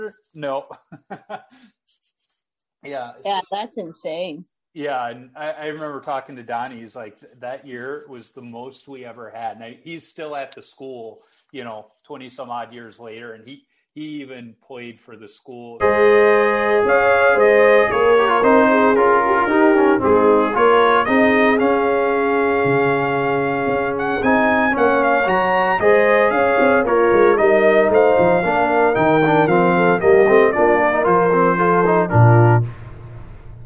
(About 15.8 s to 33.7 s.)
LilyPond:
<<
  \new Staff \with { instrumentName = "trumpet" } { \time 4/4 \tempo 4 = 114 dis''2 f''4 dis''4 | cis''4 c''4 ais'2 | gis'4 cis''4 dis''4 f''4~ | f''2.~ f''8 fis''8 |
gis''4 fis''8 f''8 ais''4 dis''4 | f''4 cis''4 dis''4 f''4~ | f''4 g''4 f''4 dis''4 | d''4 c''2 ais'4 | }
  \new Staff \with { instrumentName = "horn" } { \time 4/4 c''2 cis''4 c''4 | ais'4. gis'4 g'16 f'16 g'4 | dis'4 ais'4 gis'2~ | gis'1~ |
gis'4 cis''2 c''4 | cis''4 f'4 ais'4 c''4 | ais'2~ ais'8 a'8 g'4 | f'8 ais'4. a'4 f'4 | }
  \new Staff \with { instrumentName = "trombone" } { \time 4/4 gis'1~ | gis'8 g'16 f'16 dis'4 f'4 dis'8 cis'8 | c'4 f'4 dis'4 cis'4~ | cis'1 |
dis'4 cis'4 fis'4 gis'4~ | gis'4 ais'4 dis'2 | d'4 dis'8 d'8 c'4 ais8 c'8 | d'8. dis'16 f'8 c'8 f'8 dis'8 d'4 | }
  \new Staff \with { instrumentName = "tuba" } { \time 4/4 gis2 cis'4 gis4 | ais4 c'4 cis'4 dis'4 | gis4 ais4 c'4 cis'4~ | cis'4 cis2 cis'4 |
c'4 ais4 fis4 gis4 | cis'8 c'8 ais8 gis8 g4 a8 f8 | ais4 dis4 f4 g8 a8 | ais4 f2 ais,4 | }
>>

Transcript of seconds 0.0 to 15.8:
no. yeah. Yeah, that's insane. Yeah, and I, I, remember talking to Donnie. He's like, that year was the most we ever had. Now he's still at the school, you know, twenty some odd years later, and he he even played for the school,